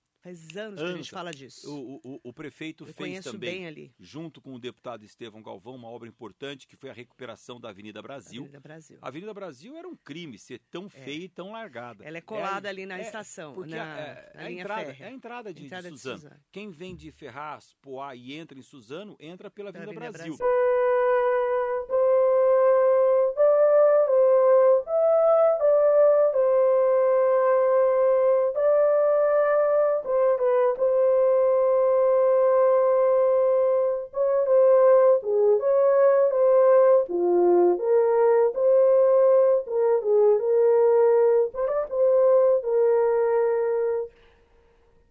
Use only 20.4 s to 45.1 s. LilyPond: \new Staff \with { instrumentName = "horn" } { \time 4/4 \tempo 4 = 81 b'2 c''2 | d''4 c''4 e''4 d''4 | c''2. d''4~ | d''4 c''8 b'8 c''2~ |
c''2~ c''8 cis''8 c''4 | gis'8 cis''4 c''4 f'4 ais'8~ | ais'8 c''4. ais'8 gis'8 ais'4~ | ais'8 c''16 d''16 c''4 ais'2 | }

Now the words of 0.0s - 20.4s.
Faz anos, que a gente fala disso. O, o, o prefeito Eu fez também, junto com o deputado Estevão Galvão, uma obra importante que foi a recuperação da Avenida Brasil. Avenida Brasil. A Avenida Brasil era um crime ser tão feia e tão largada. Ela é colada É- ali na é- estação, Porque na- é, na é a entrada, férrea. é a entrada de, de Entrada de Suzano. Suzano. Quem vem de Ferraz, Poá e entra em Suzano, entra pela Pela Avenida, Avenida Brasil.